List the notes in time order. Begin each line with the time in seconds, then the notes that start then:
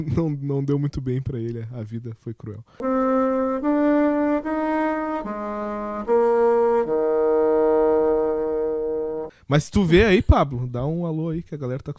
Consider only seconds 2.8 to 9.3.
2.80 C4
3.61 D4
4.43 D#4
5.24 G#3
6.06 A#3
6.85 D#3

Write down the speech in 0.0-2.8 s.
não, não deu muito bem pra ele, a vida foi cruel.